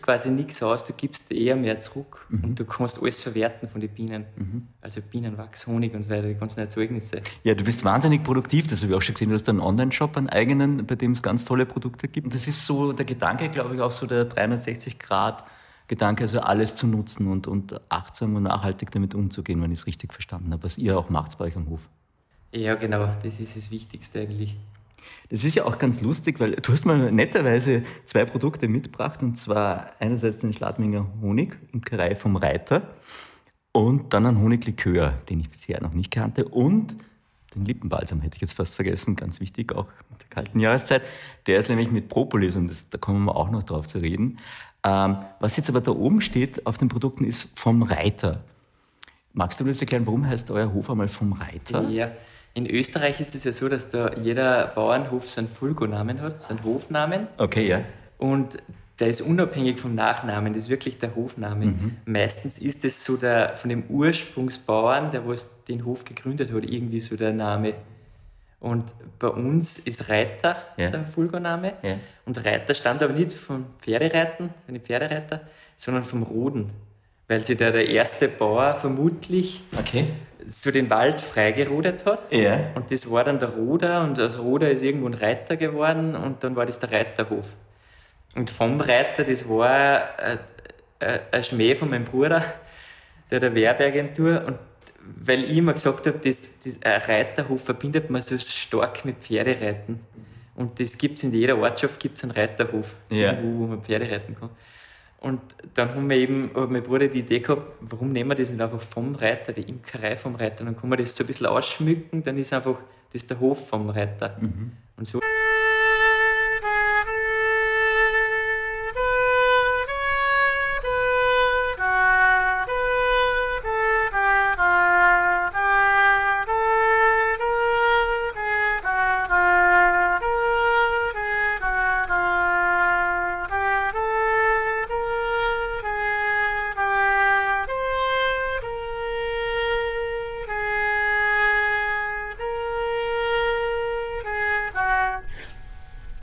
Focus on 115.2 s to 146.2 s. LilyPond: \new Staff \with { instrumentName = "oboe" } { \time 4/4 \tempo 4 = 64 a'4. gis'8 a'2 | b'4 cis''4 b'4 fis'4 | b'4 a'8 g'8 f'4 g'4 | a'4 ais'4 gis'8 fis'8 f'4 |
ais'4 gis'8 fis'8 f'4. g'8 | a'4 ais'4 gis'4 g'4 | c''4 ais'2 gis'4~ | gis'4 ais'2 gis'8 fis'8 | }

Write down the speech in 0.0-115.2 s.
quasi nichts aus, du gibst eher mehr zurück und du kannst alles verwerten von den Bienen. Also Bienenwachs, Honig und so weiter, die ganzen Erzeugnisse. Ja, du bist wahnsinnig produktiv, das habe ich auch schon gesehen. Du hast einen Online-Shop, einen eigenen, bei dem es ganz tolle Produkte gibt. Und das ist so der Gedanke, glaube ich, auch so der 360-Grad-Gedanke, also alles zu nutzen und, und achtsam und nachhaltig damit umzugehen, wenn ich es richtig verstanden habe, was ihr auch macht bei euch am Hof. Ja, genau, das ist das Wichtigste eigentlich. Das ist ja auch ganz lustig, weil du hast mal netterweise zwei Produkte mitgebracht, und zwar einerseits den Schladminger Honig, Imkerei vom Reiter, und dann einen Honiglikör, den ich bisher noch nicht kannte, und den Lippenbalsam hätte ich jetzt fast vergessen, ganz wichtig, auch in der kalten Jahreszeit. Der ist nämlich mit Propolis und das, da kommen wir auch noch drauf zu reden. Ähm, was jetzt aber da oben steht auf den Produkten ist vom Reiter. Magst du mir das erklären, warum heißt euer Hof einmal vom Reiter? Ja, In Österreich ist es ja so, dass da jeder Bauernhof so einen Fulgo-Namen hat, so einen Hofnamen. Okay, ja. Und der ist unabhängig vom Nachnamen, das ist wirklich der Hofname. Mhm. Meistens ist es so der von dem Ursprungsbauern, der was den Hof gegründet hat, irgendwie so der Name. Und bei uns ist Reiter Ja. der Fulgo-Name. Ja. Und Reiter stammt aber nicht vom Pferdereiten, von den Pferdereiter, sondern vom Roden. Weil sich da der erste Bauer vermutlich Okay. So den Wald freigerodet hat. Ja. Und das war dann der Roder und aus Roder ist irgendwo ein Reiter geworden und dann war das der Reiterhof. Und vom Reiter, das war äh, äh, ein Schmäh von meinem Bruder, der eine Werbeagentur und weil ich immer gesagt habe, das, das, ein Reiterhof verbindet man so stark mit Pferdereiten. Und das gibt es in jeder Ortschaft, gibt es einen Reiterhof, Ja. wo, wo man Pferde reiten kann. Und dann haben wir eben, hat mein Bruder die Idee gehabt, warum nehmen wir das nicht einfach vom Reiter, die Imkerei vom Reiter, dann kann man das so ein bisschen ausschmücken, dann ist einfach, das ist der Hof vom Reiter. Und so